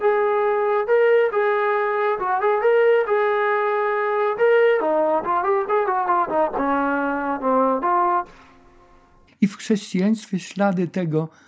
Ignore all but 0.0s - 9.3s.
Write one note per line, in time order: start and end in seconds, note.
0.00 0.87 G#4
0.87 1.30 A#4
1.31 2.18 G#4
2.19 2.40 F#4
2.40 2.61 G#4
2.61 3.05 A#4
3.06 4.37 G#4
4.37 4.80 A#4
4.80 5.23 D#4
5.24 5.43 F4
5.43 5.65 G4
5.69 5.87 G#4
5.87 6.07 F#4
6.07 6.28 F4
6.29 6.50 D#4
6.57 7.40 C#4
7.40 7.81 C4
7.81 8.25 F4